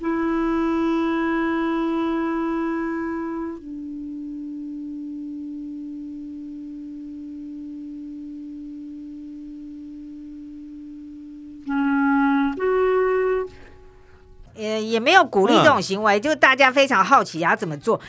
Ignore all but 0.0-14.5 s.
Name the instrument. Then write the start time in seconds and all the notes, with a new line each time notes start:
clarinet
0.00 E4
3.58 D4
11.65 C#4
12.56 F#4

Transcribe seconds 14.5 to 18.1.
也也没有鼓励这种行为，嗯、就是大家非常好奇他怎么做。